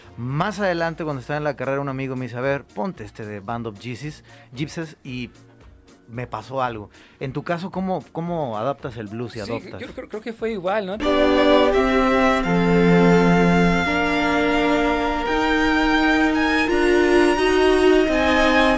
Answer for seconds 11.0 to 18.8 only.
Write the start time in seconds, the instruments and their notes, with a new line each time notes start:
11.00 cello B3, viola D4, violin G4 D5
11.73 cello C4, viola C4, violin E5
12.42 cello F3, violin A4 F5
13.85 cello A#3, viola D4, violin A#4
15.26 cello D#4, viola D#4, violin G5
16.34 violin G#5
16.67 cello D4, viola F4, violin A#5
17.36 cello D#4, viola F#4, violin D#5
18.06 cello C4, viola D#4
18.12 violin G#5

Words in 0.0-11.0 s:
Más adelante, cuando estaba en la carrera, un amigo me dice, a ver, ponte este de Band of Gypsies, Gypsies y me pasó algo. En tu caso, ¿cómo, cómo adaptas el blues y Sí, adoptas? yo creo, creo que fue igual, ¿no?